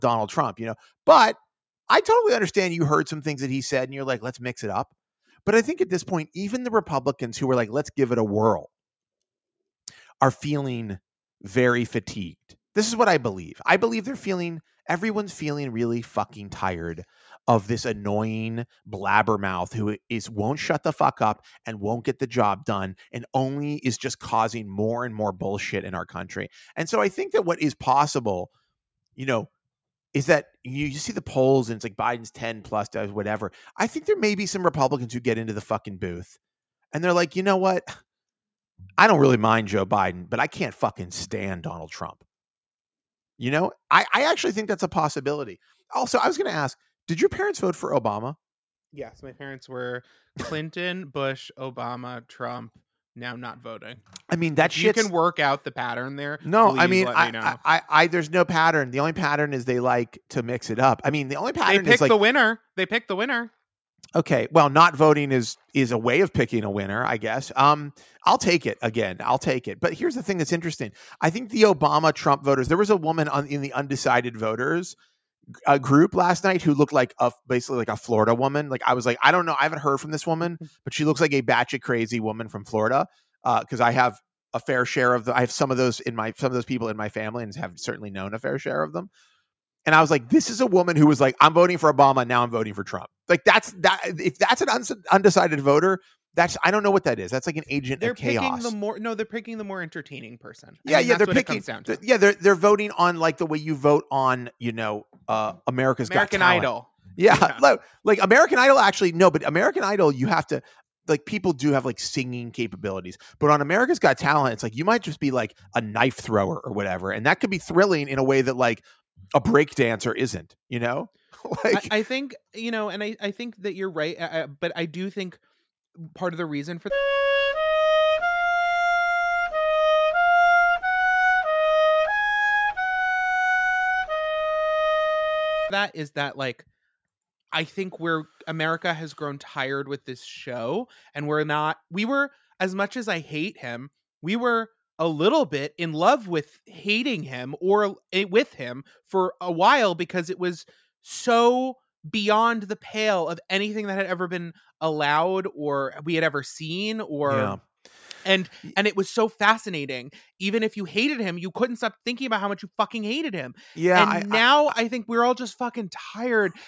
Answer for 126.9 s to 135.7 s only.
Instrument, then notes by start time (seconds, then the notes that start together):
clarinet
126.90 C#5
127.54 D#5
128.20 F5
129.50 D#5
130.13 F5
130.82 F#5
131.43 D#5
132.06 G#5
132.75 F#5
134.07 D#5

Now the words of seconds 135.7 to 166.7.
that is that like I think we're America has grown tired with this show and we're not we were as much as I hate him, we were a little bit in love with hating him or eh, with him for a while because it was so beyond the pale of anything that had ever been allowed or we had ever seen or yeah and and it was so fascinating. Even if you hated him you couldn't stop thinking about how much you fucking hated him. Yeah and I, now I, I think we're all just fucking tired